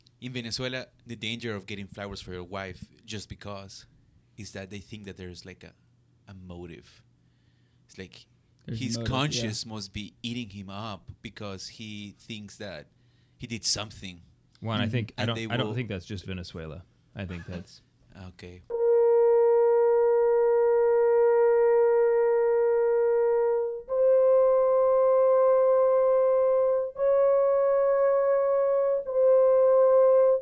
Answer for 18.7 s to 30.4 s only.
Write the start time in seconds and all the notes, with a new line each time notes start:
18.70 A#4
23.88 C5
26.95 C#5
29.05 C5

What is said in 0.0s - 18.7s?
in Venezuela, the danger of getting flowers for your wife just because is that they think that there's like a, a motive. It's like There's his motive, conscience must be eating him up because he thinks that he did something. Juan, I mm-hmm. think I don't. I don't think that's just Venezuela. I think that's Okay.